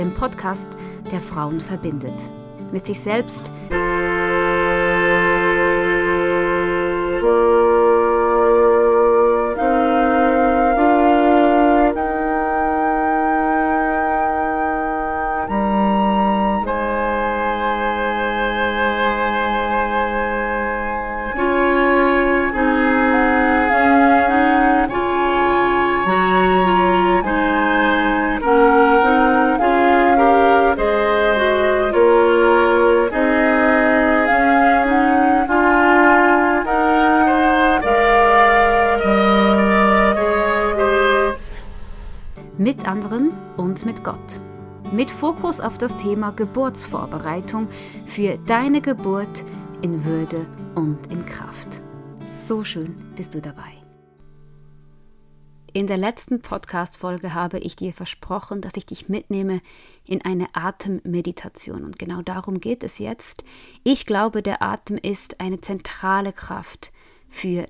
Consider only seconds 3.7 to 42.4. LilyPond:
<<
  \new Staff \with { instrumentName = "flute" } { \time 4/4 \tempo 4 = 51 c''2. d''4~ | d''4 f''2 g''4~ | g''2 ais''4 gis''4~ | gis''1~ |
gis''8 fis''8 f''8 fis''8 gis''4 ais''4 | gis''4 fis''4 f''4 dis''4 | cis''4 dis''4 f''8 fis''8 gis''4 | fis''4 f''4 dis''2 | }
  \new Staff \with { instrumentName = "oboe" } { \time 4/4 a'2. ais'4~ | ais'1~ | ais'2. c''4~ | c''2. cis''4 |
gis'2 cis''2 | c''4 ais'4 gis'8 ais'8 c''4 | ais'4 gis'2 f'4 | ais'8 c''8 d''4 dis''8 d''8 cis''8 c''8 | }
  \new Staff \with { instrumentName = "clarinet" } { \time 4/4 f'1~ | f'4 dis'4 f'4 dis'4~ | dis'1~ | dis'2. f'4 |
dis'4 cis'8 dis'8 f'4 fis'8 f'8 | dis'4 cis'8 dis'8 f'8 g'8 gis'8 fis'8 | f'4 dis'4 cis'8 dis'8 f'4 | dis'4 ais'2 gis'8 g'8 | }
  \new Staff \with { instrumentName = "bassoon" } { \time 4/4 f2. ais4~ | ais4 c'4 d'4 dis'4~ | dis'2 g4 gis4~ | gis2. cis'4 |
c'4 cis'4 cis4 fis4 | gis4 ais8 c'8 cis'4 gis4 | ais4 c'4 cis'4 d'4 | dis'4 gis4 g4 gis4 | }
>>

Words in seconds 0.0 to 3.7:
dem Podcast, der Frauen verbindet. Mit sich selbst,